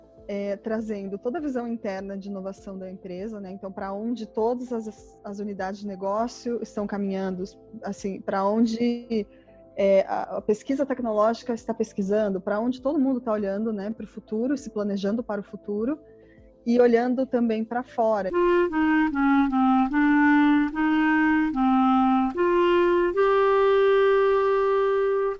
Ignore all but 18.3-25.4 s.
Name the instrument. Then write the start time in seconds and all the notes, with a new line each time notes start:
clarinet
18.30 F4
18.68 D#4
19.10 C#4
19.48 C4
19.89 D4
20.72 D#4
21.51 C4
22.34 F4
23.13 G4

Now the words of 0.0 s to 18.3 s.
é, trazendo toda a visão interna de inovação da empresa, né? Então, para onde todas as, as, unidades de negócio estão caminhando, assim, para onde é, a, pesquisa tecnológica está pesquisando, para onde todo mundo está olhando, né? Para o futuro, se planejando para o futuro e olhando também para fora.